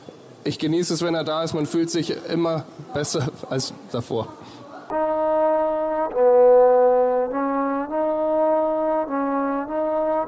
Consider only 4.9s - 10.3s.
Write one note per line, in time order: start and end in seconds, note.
4.90 6.10 D#4
6.11 7.30 B3
7.30 7.88 C#4
7.88 9.07 D#4
9.07 9.67 C#4
9.67 10.27 D#4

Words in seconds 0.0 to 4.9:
ich genieße es, wenn er da ist. Man fühlt sich immer besser als davor.